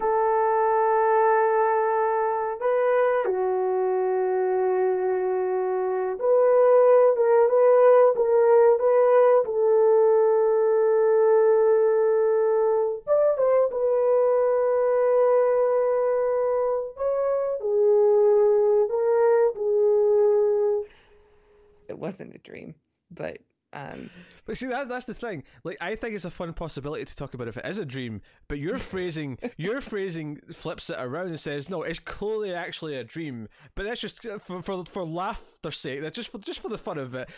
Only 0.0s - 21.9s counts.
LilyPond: \new Staff \with { instrumentName = "horn" } { \time 4/4 \tempo 4 = 92 a'1 | b'4 fis'2.~ | fis'4. b'4. ais'8 b'8~ | b'8 ais'4 b'4 a'4.~ |
a'1 | d''8 c''8 b'2.~ | b'2 cis''4 gis'4~ | gis'4 ais'4 gis'2 | }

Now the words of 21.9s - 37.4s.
it wasn't a dream. But um, But see, that's that's the thing. Like, I think it's a fun possibility to talk about if it is a dream. But your phrasing, your phrasing flips it around and says, "No, it's clearly actually a dream." But that's just for for, for laughter's sake. That's just for just for the fun of it.